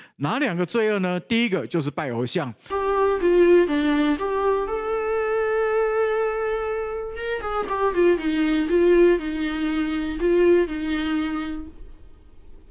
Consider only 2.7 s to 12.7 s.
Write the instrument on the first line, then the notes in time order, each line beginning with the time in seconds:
viola
2.70 G4
3.20 F4
3.67 D4
4.18 G4
4.67 A4
7.17 A#4
7.41 G#4
7.69 G4
7.94 F4
8.17 D#4
8.69 F4
9.18 D#4
10.20 F4
10.67 D#4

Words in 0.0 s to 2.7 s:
哪两个罪恶呢？第一个就是拜偶像。